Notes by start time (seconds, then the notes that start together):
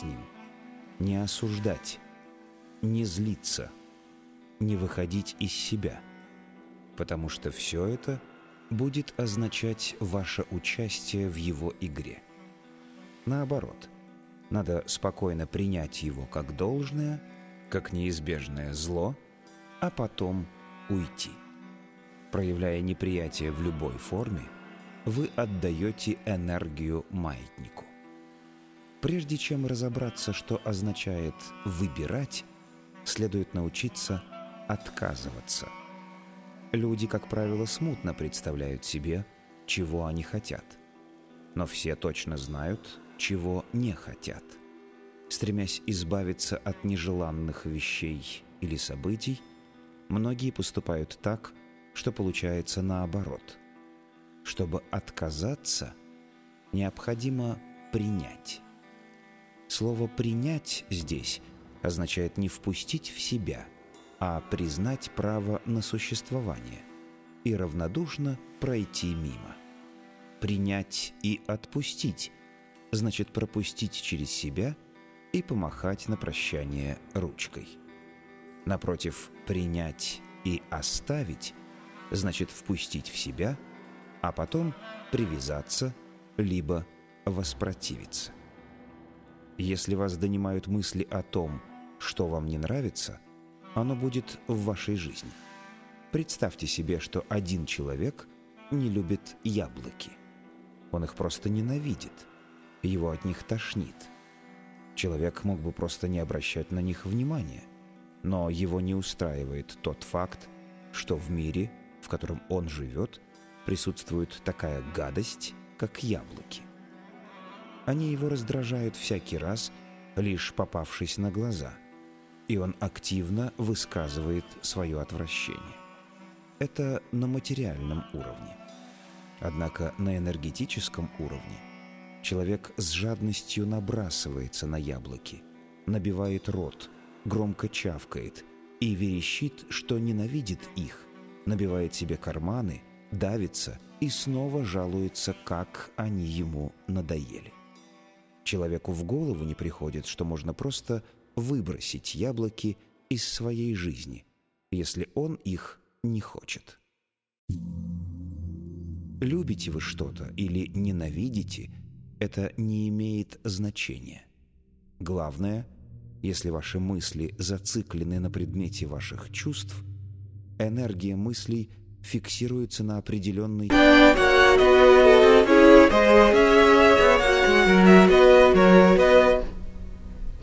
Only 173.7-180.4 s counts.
173.70 B3 D4 D5 G5
174.14 A#3 F#4 C#5 F#5
174.57 B3 B4 D#5
175.03 A4
175.23 C4
175.44 C#4 E4 G#4 C#5
175.89 G#3 G#4 C5 D#5
176.32 C#4 C#5 E5
176.99 B3
177.18 A#3 F#5
177.24 F#4
177.45 G#3
177.66 F#3 A#4
177.85 E5
178.08 B3 B4 D#5
178.54 F#3 A#4 C#5
178.96 B3 B4 D#5